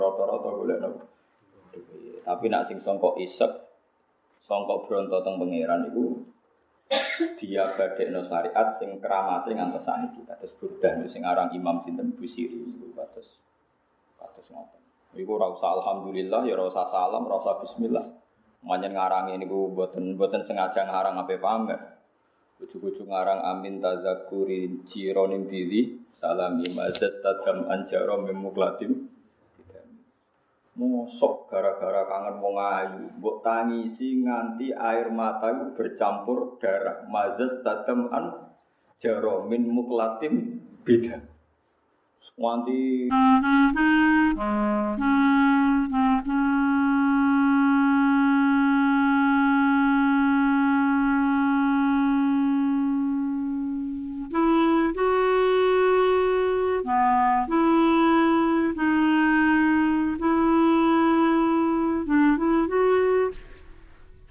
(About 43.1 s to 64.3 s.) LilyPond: \new Staff \with { instrumentName = "clarinet" } { \time 4/4 \tempo 4 = 95 c'8 cis'8 dis'4 gis4 cis'4~ | cis'8 c'8 cis'2.~ | cis'1~ | cis'1~ |
cis'4.~ cis'16 e'4 fis'4~ fis'16~ | fis'4.~ fis'16 b4 e'4~ e'16~ | e'8. dis'2~ dis'16 e'4~ | e'2 d'8 e'8 fis'4 | }